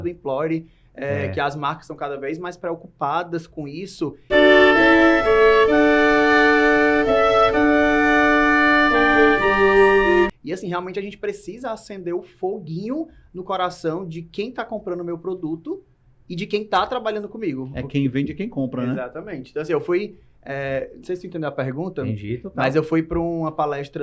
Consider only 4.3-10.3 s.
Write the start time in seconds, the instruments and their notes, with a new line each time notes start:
4.30 tuba D4, viola F#4, oboe A4, clarinet D5
4.74 tuba C#4, viola E4, clarinet E5
5.21 tuba A3, viola A4, oboe C#5
5.67 tuba D4, oboe D5, clarinet F#5
7.05 tuba C#4, clarinet E5, oboe E5
7.52 tuba D4, oboe D5, clarinet F#5
8.90 tuba A#3, viola D4, clarinet G5
9.14 tuba A3
9.37 tuba G3, viola G4, clarinet A#5
10.04 viola F4